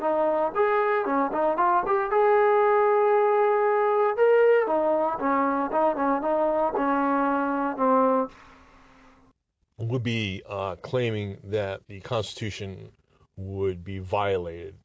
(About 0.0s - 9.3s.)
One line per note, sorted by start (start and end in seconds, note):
0.00 0.52 D#4
0.55 1.05 G#4
1.05 1.31 C#4
1.32 1.57 D#4
1.57 1.83 F4
1.86 2.10 G4
2.10 4.16 G#4
4.16 4.66 A#4
4.66 5.18 D#4
5.19 5.70 C#4
5.72 5.96 D#4
5.96 6.21 C#4
6.21 6.73 D#4
6.76 7.76 C#4
7.76 8.28 C4